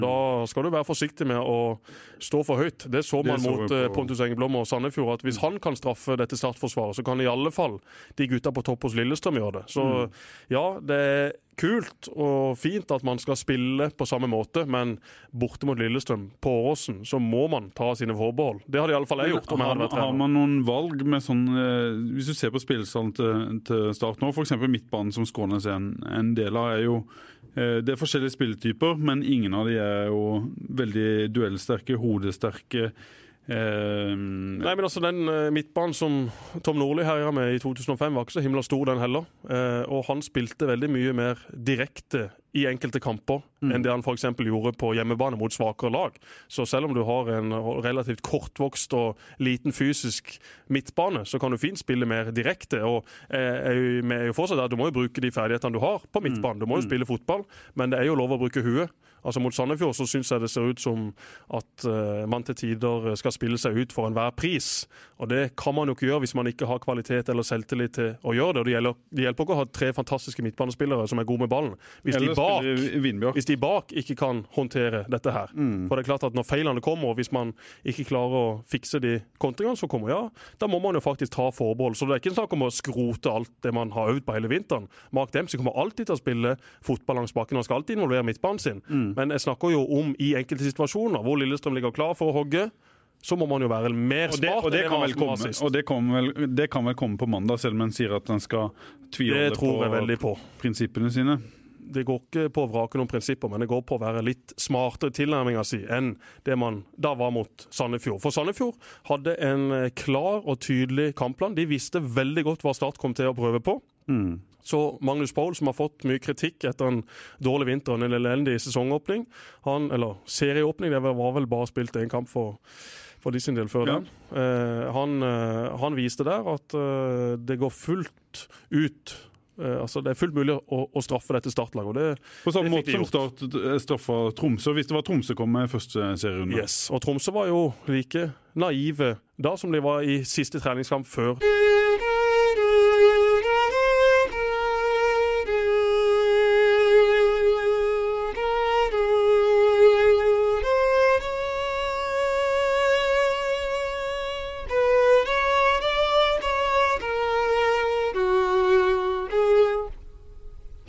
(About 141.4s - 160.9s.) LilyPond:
\new Staff \with { instrumentName = "violin" } { \time 4/4 \tempo 4 = 104 gis'4 ais'4 gis'4. ais'8 | c''4 ais'2 gis'4~ | gis'1 | ais'4 gis'2. |
c''4 cis''2.~ | cis''2. b'4 | cis''4 d''4 cis''4 ais'4~ | ais'4 fis'2 gis'4 | }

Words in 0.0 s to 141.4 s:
Da skal du være forsiktig med å stå for høyt. Det så man det så mot eh, Pontus Engeblom og Sandefjord. at Hvis han kan straffe dette startforsvaret, så kan i alle fall de gutta på topp hos Lillestrøm gjøre det. Så mm. ja, det er kult og fint at man skal spille på samme måte, men borte mot Lillestrøm, på Åsen, så må man ta sine forbehold. Det hadde iallfall jeg gjort. om jeg hadde vært Har man noen valg med sånn Hvis du ser på spillestallen til, til Start nå, f.eks. midtbanen som Skånes er en, en del av, er jo Eh, det er forskjellige spilletyper, men ingen av de er jo veldig duellsterke, hodesterke. Eh, Nei, men altså Den uh, midtbanen som Tom Nordli herja med i 2005, var ikke så himla stor, den heller. Uh, og han spilte veldig mye mer direkte i enkelte kamper mm. enn det han f.eks. gjorde på hjemmebane mot svakere lag. Så selv om du har en relativt kortvokst og liten fysisk midtbane, så kan du fint spille mer direkte. og eh, er jo fortsatt at Du må jo bruke de ferdighetene du har på mm. midtbanen. Du må jo mm. spille fotball, men det er jo lov å bruke huet. Altså Mot Sandefjord så syns jeg det ser ut som at uh, man til tider skal spille seg ut for enhver pris. Og Det kan man jo ikke gjøre hvis man ikke har kvalitet eller selvtillit til å gjøre det. og Det, gjelder, det hjelper ikke å ha tre fantastiske midtbanespillere som er gode med ballen. Hvis de bak, hvis de bak ikke kan håndtere dette her. For det er klart at når feilene kommer, og hvis man ikke klarer å fikse de kontringene som kommer, ja, da må man jo faktisk ta forbehold. Så det er ikke snakk om å skrote alt det man har øvd på hele vinteren. Mark Dempsey kommer alltid til å spille fotball langs bakken, han skal alltid involvere midtbanen sin. Men jeg snakker jo om i enkelte situasjoner hvor Lillestrøm ligger klar for å hogge. Så må man jo være mer Og det, smart og, det kan vel komme, og det, kan, vel, det kan vel komme på mandag, selv om en sier at en skal tviholde på på. prinsippene sine. Det går ikke på å vrake noen prinsipper, men det går på å være litt smartere i tilnærminga si enn det man da var mot Sandefjord. For Sandefjord hadde en eh, klar og tydelig kampplan. De visste veldig godt hva Start kom til å prøve på. Så Magnus Paul, som har fått mye kritikk etter en dårlig vinter og en elendig sesongåpning, han, eller serieåpning, det var vel bare spilt én kamp for, for de sin del før Ja. den. Eh, han, eh, han viste der at eh, det går fullt ut Altså Det er fullt mulig å, å straffe dette startlaget. og det På samme Det måte som Start eh, straffa Tromsø, hvis det var Tromsø kom med i første serierunde. Yes, og Tromsø var jo like naive da som de var i siste treningskamp før